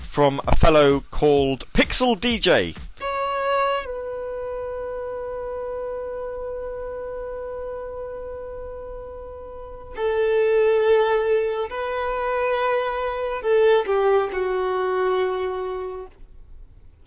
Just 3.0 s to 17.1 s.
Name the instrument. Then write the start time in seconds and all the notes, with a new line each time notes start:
violin
3.00 C#5
3.85 B4
9.95 A4
11.70 B4
13.42 A4
13.86 G4
14.32 F#4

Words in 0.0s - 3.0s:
from a fellow called Pixel DJ